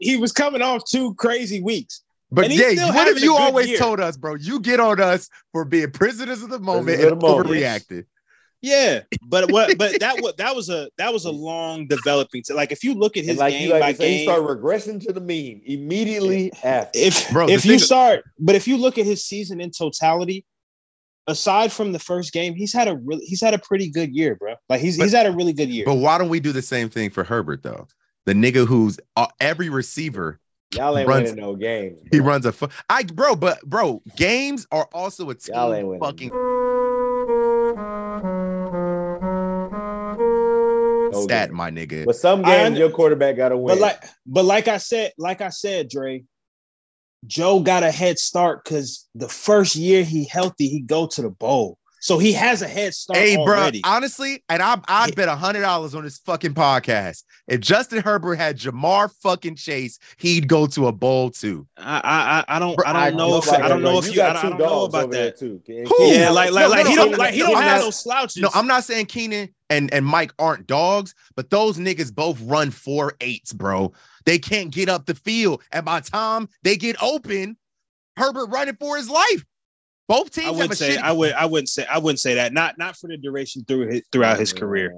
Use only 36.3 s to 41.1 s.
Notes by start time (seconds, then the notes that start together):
36.30 B3
37.25 A#3
37.74 G#3
38.21 F#3
38.70 F3
39.19 F#3
39.70 G#3
40.16 A#3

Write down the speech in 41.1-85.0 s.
no stat, games. my nigga. But some games under- your quarterback got to win. But like, but like I said, like I said, Dre, Joe got a head start because the first year he healthy, he go to the bowl, so he has a head start Hey, bro, already. honestly, and I I'd bet a hundred dollars on this fucking podcast. If Justin Herbert had Ja'Marr fucking Chase, he'd go to a bowl too. I, I I don't I don't know if I don't know if you, I, got two don't know dogs about over there that. too. Who? Yeah, like like No, like no, he no, don't like he don't have no slouches. No, I'm not saying Keenan and, and Mike aren't dogs, but those niggas both run four eights, bro. They can't get up the field. And by the time they get open, Herbert running for his life. Both teams I have a wouldn't say shit. I would I wouldn't say I wouldn't say that. Not not for the duration through his, throughout his career.